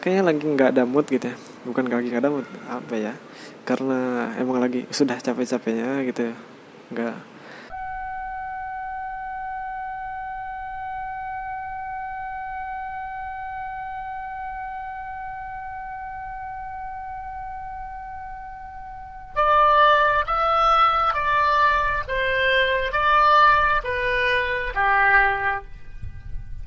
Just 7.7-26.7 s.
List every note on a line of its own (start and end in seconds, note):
7.70 19.34 F#5
19.35 20.25 D5
20.26 21.13 E5
21.13 22.03 D5
22.07 22.92 C5
22.92 23.82 D5
23.84 24.73 B4
24.74 25.64 G4